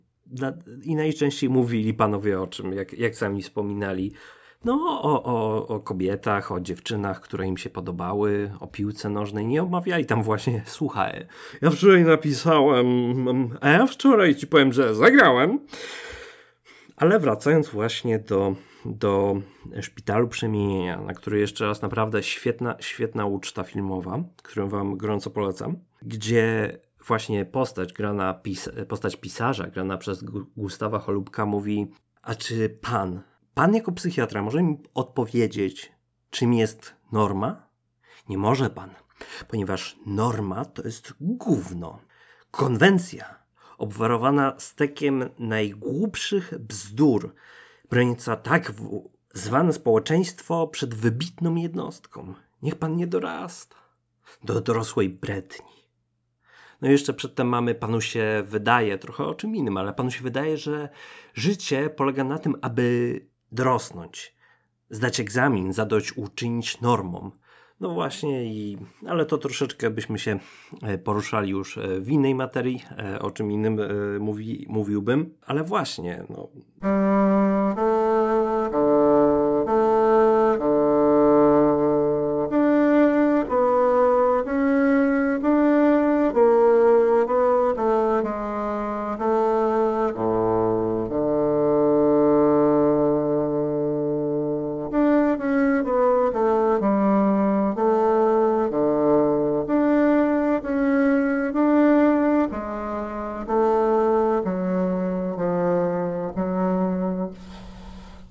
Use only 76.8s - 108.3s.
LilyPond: \new Staff \with { instrumentName = "bassoon" } { \time 4/4 \tempo 4 = 63 g4 a4 d4 a4 | d2 d'4 b4 | cis'4 d'4 ais4 b8 a8 | gis4 a4 a,4 d4~ |
d2. d'8 cis'8 | b8 a8 g4 a4 d4 | d'4 cis'4 d'4 gis4 | a4 fis4 f4 fis4 | }